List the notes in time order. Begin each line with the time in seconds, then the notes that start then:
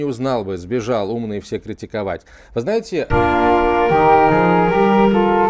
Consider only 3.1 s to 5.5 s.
3.10 A#3 D4 F4 A#4
3.89 D#3 D#4 G4
4.30 F3 G#4
4.69 G3 G4 A#4
5.09 F4 A4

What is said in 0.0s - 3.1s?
узнал бы, сбежал, умные все критиковать. Вы знаете,